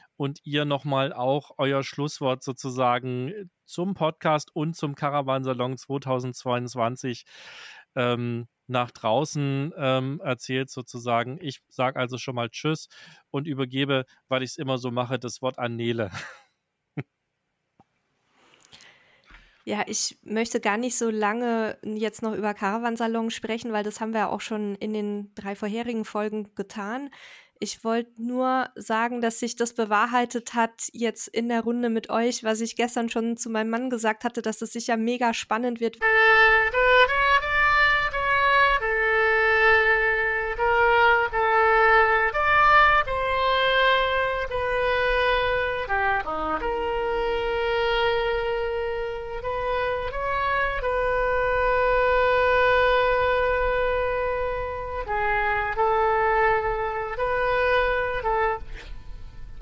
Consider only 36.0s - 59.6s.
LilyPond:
\new Staff \with { instrumentName = "oboe" } { \time 4/4 \tempo 4 = 85 a'4 b'8 cis''8 d''4 cis''4 | a'2~ a'8 ais'4 a'8~ | a'4 d''4 c''2 | b'2 g'8 dis'8 ais'4~ |
ais'2. b'4 | cis''4 b'2.~ | b'2. gis'4 | a'2 b'4. a'8 | }